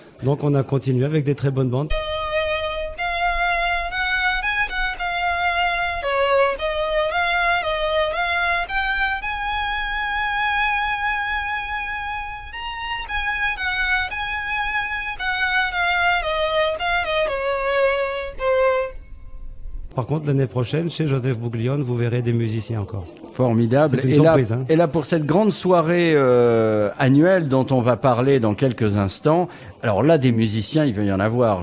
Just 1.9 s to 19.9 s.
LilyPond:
\new Staff \with { instrumentName = "violin" } { \time 4/4 \tempo 4 = 113 dis''2 f''4.~ f''16 fis''16~ | fis''8. gis''8 fis''8 f''2 cis''16~ | cis''8. dis''4 f''4 dis''4 f''16~ | f''8. g''4 gis''2~ gis''16~ |
gis''1 | ais''4 gis''4 fis''4 gis''4~ | gis''4 fis''4 f''4 dis''4 | f''8 dis''8 cis''2 c''4 | }